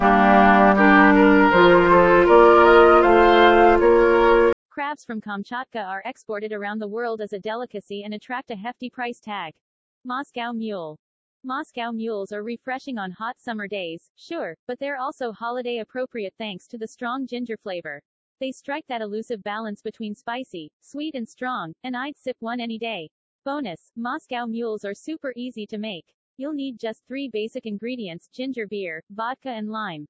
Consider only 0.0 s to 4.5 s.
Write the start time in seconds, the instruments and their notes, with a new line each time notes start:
0.00 bassoon G3, clarinet A#3, oboe D4, flute G4
0.75 clarinet D4, oboe G4, flute A#4
1.15 oboe A#4
1.50 bassoon F3, clarinet F4, flute C5
1.90 oboe A4
2.25 bassoon A#3, oboe A#4, flute D5
2.63 flute D#5
3.01 bassoon A3, oboe C5, flute F5
3.79 bassoon A#3, oboe A#4, flute C#5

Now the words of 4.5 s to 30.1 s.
Crabs from Kamchatka are exported around the world as a delicacy and attract a hefty price tag. Moscow Mule. Moscow mules are refreshing on hot summer days, sure, but they're also holiday appropriate thanks to the strong ginger flavor. They strike that elusive balance between spicy, sweet and strong, and I'd sip one any day. Bonus, Moscow mules are super easy to make. You'll need just three basic ingredients, ginger beer, vodka and lime.